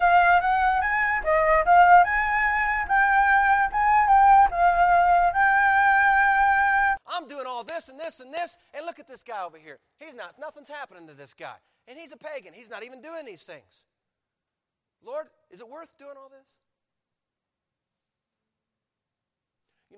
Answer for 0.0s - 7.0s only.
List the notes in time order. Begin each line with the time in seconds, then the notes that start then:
0.00 F5
0.41 F#5
0.81 G#5
1.23 D#5
1.65 F5
2.04 G#5
2.87 G5
3.72 G#5
4.07 G5
4.50 F5
5.33 G5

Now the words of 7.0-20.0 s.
I'm doing all this and this and this, and look at this guy over here. He's not, nothing's happening to this guy. And he's a pagan, he's not even doing these things. Lord, is it worth doing all this? You